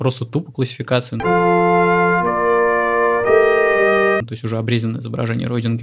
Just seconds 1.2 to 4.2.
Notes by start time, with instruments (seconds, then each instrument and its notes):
1.20 tuba F3, trombone F4, horn A4, trumpet F5
2.20 tuba A#3, horn A#4, trumpet D5
3.24 tuba A3, trombone G4, trumpet D#5
3.75 tuba G3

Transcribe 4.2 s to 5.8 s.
ну, то есть уже обрезанное изображение родинки